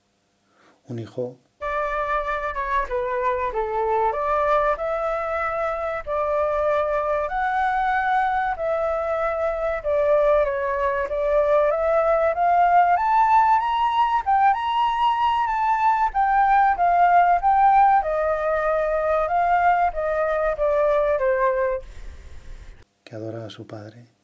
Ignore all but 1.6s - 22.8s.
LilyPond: \new Staff \with { instrumentName = "flute" } { \time 4/4 \tempo 4 = 95 d''4. cis''8 b'4 a'4 | d''4 e''2 d''4~ | d''4 fis''2 e''4~ | e''4 d''4 cis''4 d''4 |
e''4 f''4 a''4 ais''4 | g''8 ais''4. a''4 g''4 | f''4 g''4 dis''2 | f''4 dis''4 d''4 c''4 | }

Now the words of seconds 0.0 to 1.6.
Un hijo